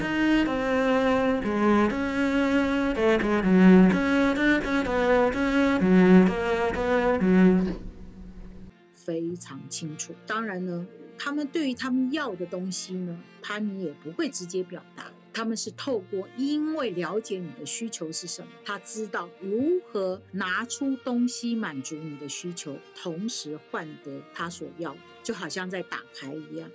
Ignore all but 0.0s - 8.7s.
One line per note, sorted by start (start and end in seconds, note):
0.00 0.46 D#4
0.46 1.41 C4
1.43 1.90 G#3
1.90 2.95 C#4
2.95 3.19 A3
3.21 3.43 G#3
3.43 3.90 F#3
3.92 4.36 C#4
4.36 4.59 D4
4.64 4.85 C#4
4.85 5.32 B3
5.33 5.80 C#4
5.80 6.27 F#3
6.27 6.74 A#3
6.74 7.19 B3
7.19 7.66 F#3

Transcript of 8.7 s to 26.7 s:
非常清楚。当然呢，他们对于他们要的东西呢，他们也不会直接表达。他们是透过，因为了解你的需求是什么，他知道如何拿出东西满足你的需求，同时换得他所要的，就好像在打牌一样。